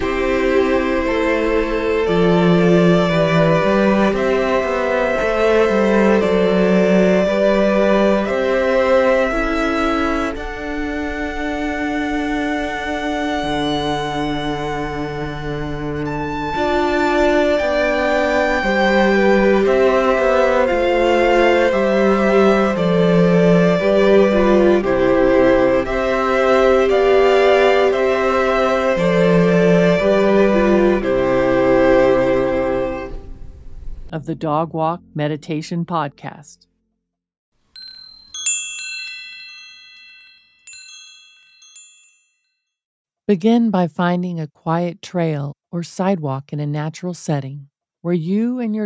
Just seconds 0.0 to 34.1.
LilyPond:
<<
  \new Staff \with { instrumentName = "violin" } { \time 4/4 \tempo 4 = 58 c''2 d''2 | e''2 d''2 | e''2 fis''2~ | fis''2.~ fis''8 a''8~ |
a''4 g''2 e''4 | f''4 e''4 d''2 | c''4 e''4 f''4 e''4 | d''2 c''2 | }
  \new Staff \with { instrumentName = "violin" } { \time 4/4 g'4 a'2 b'4 | c''2. b'4 | c''4 a'2.~ | a'1 |
d''2 c''8 b'8 c''4~ | c''2. b'4 | g'4 c''4 d''4 c''4~ | c''4 b'4 g'2 | }
  \new Staff \with { instrumentName = "viola" } { \time 4/4 e'2 f'4 g'4~ | g'4 a'2 g'4~ | g'4 e'4 d'2~ | d'1 |
f'4 d'4 g'2 | f'4 g'4 a'4 g'8 f'8 | e'4 g'2. | a'4 g'8 f'8 e'2 | }
  \new Staff \with { instrumentName = "cello" } { \time 4/4 c'4 a4 f4 e8 g8 | c'8 b8 a8 g8 fis4 g4 | c'4 cis'4 d'2~ | d'4 d2. |
d'4 b4 g4 c'8 b8 | a4 g4 f4 g4 | c4 c'4 b4 c'4 | f4 g4 c2 | }
>>